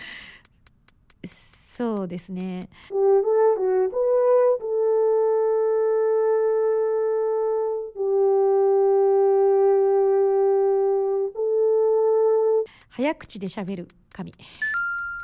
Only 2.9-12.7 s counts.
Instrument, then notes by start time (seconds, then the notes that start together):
horn
2.90 G4
3.23 A4
3.56 F#4
3.92 B4
4.60 A4
7.95 G4
11.35 A4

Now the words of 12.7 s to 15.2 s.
早口で喋る神。